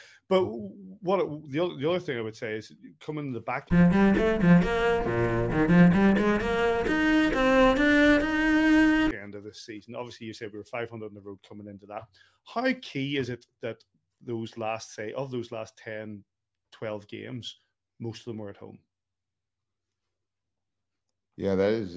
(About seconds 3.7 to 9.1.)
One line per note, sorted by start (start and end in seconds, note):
3.71 3.91 F3
3.91 4.14 G3
4.17 4.40 A3
4.42 4.62 F3
4.62 5.05 A#3
5.05 5.50 A#2
5.51 5.68 D#3
5.68 5.91 F3
5.93 6.16 G3
6.18 6.40 G#3
6.40 6.85 A#3
6.87 7.32 D#4
7.33 7.77 C4
7.77 8.20 D4
8.20 9.11 D#4